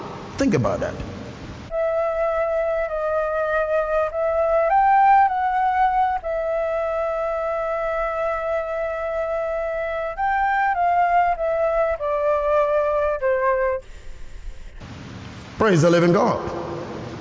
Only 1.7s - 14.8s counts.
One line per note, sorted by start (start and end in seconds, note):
1.70 2.88 E5
2.88 4.09 D#5
4.11 4.69 E5
4.69 5.28 G5
5.28 6.18 F#5
6.22 10.16 E5
10.16 10.74 G5
10.74 11.35 F5
11.36 11.97 E5
11.99 13.20 D5
13.20 13.81 C5